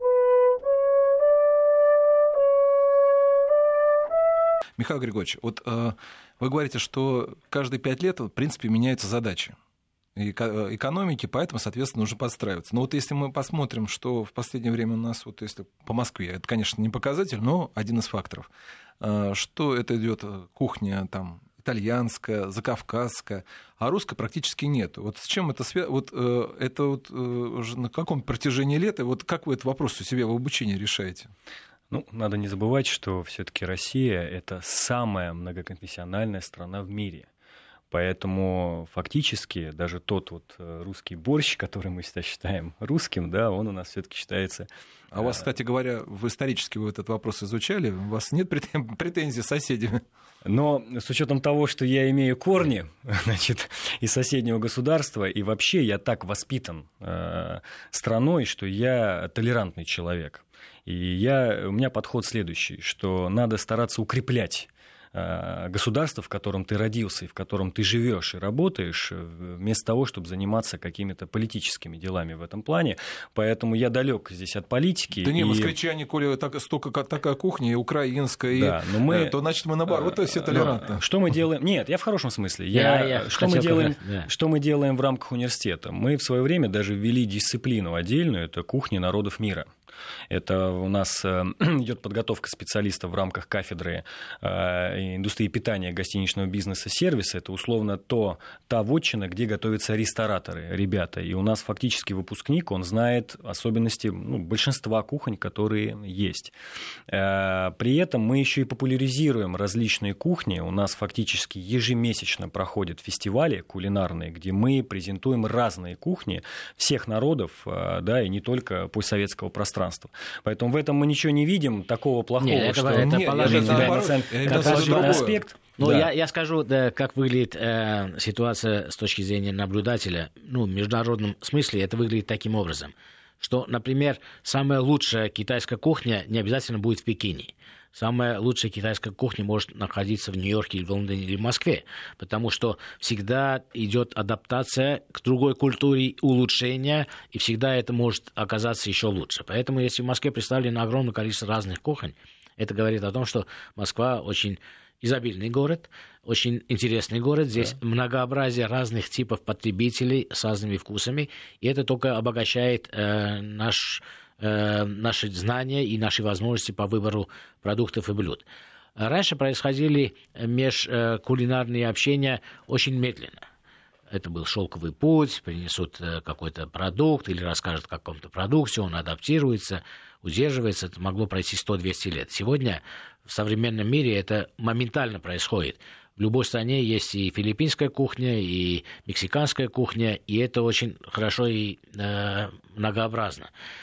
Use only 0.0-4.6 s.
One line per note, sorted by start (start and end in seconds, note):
0.00 0.58 B4
0.62 1.19 C#5
1.19 2.34 D5
2.34 3.48 C#5
3.48 4.05 D5
4.09 4.62 E5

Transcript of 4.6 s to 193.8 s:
Михаил Григорьевич, вот э, вы говорите, что каждые пять лет, в принципе, меняются задачи экономики, поэтому, соответственно, нужно подстраиваться. Но вот если мы посмотрим, что в последнее время у нас, вот если по Москве, это, конечно, не показатель, но один из факторов, э, что это идет э, кухня там итальянская, закавказская, а русской практически нет. Вот с чем это связано? Вот э, это вот уже на каком протяжении лет, и вот как вы этот вопрос у себя в обучении решаете? Ну, надо не забывать, что все-таки Россия это самая многоконфессиональная страна в мире. Поэтому фактически даже тот вот э, русский борщ, который мы сейчас считаем русским, да, он у нас все-таки считается. А у вас, э, кстати говоря, в исторически вы этот вопрос изучали? У вас нет претензий с соседями? Но с учетом того, что я имею корни значит, из соседнего государства, и вообще я так воспитан э, страной, что я толерантный человек. И я, у меня подход следующий, что надо стараться укреплять Э, государства, в котором ты родился и в котором ты живешь и работаешь, э, вместо того, чтобы заниматься какими-то политическими делами в этом плане. Поэтому я далек здесь от политики. Да и... не, москвичане, коли так, столько такая кухня, и украинская, да, и, но мы... то значит мы наоборот то все толерантны. Что мы делаем? Нет, я в хорошем смысле. Я... Я, я что, мы делаем... Да. что мы делаем в рамках университета? Мы в свое время даже ввели дисциплину отдельную, это кухня народов мира. Это у нас э, идет подготовка специалистов в рамках кафедры э, индустрии питания, гостиничного бизнеса, сервиса. Это условно то, та вотчина, где готовятся рестораторы, ребята. И у нас фактически выпускник, он знает особенности ну, большинства кухонь, которые есть. Э, при этом мы еще и популяризируем различные кухни. У нас фактически ежемесячно проходят фестивали кулинарные, где мы презентуем разные кухни всех народов, да, и не только постсоветского пространства пространства. Поэтому в этом мы ничего не видим такого плохого, Нет, что это, это положительный, это положительный аспект. Ну, да. я, я скажу, да, как выглядит э, ситуация с точки зрения наблюдателя. Ну, в международном смысле это выглядит таким образом, что, например, самая лучшая китайская кухня не обязательно будет в Пекине. Самая лучшая китайская кухня может находиться в Нью-Йорке, или в Лондоне, или в Москве, потому что всегда идет адаптация к другой культуре, улучшение, и всегда это может оказаться еще лучше. Поэтому, если в Москве представлено огромное количество разных кухонь, это говорит о том, что Москва очень изобильный город, очень интересный город. Здесь да. многообразие разных типов потребителей с разными вкусами, и это только обогащает э, наш Э, наши знания и наши возможности по выбору продуктов и блюд. Раньше происходили межкулинарные общения очень медленно. Это был шелковый путь, принесут э, какой-то продукт или расскажут о каком-то продукте, он адаптируется, удерживается. Это могло пройти 100-200 лет. Сегодня в современном мире это моментально происходит. В любой стране есть и филиппинская кухня, и мексиканская кухня, и это очень хорошо и э, многообразно.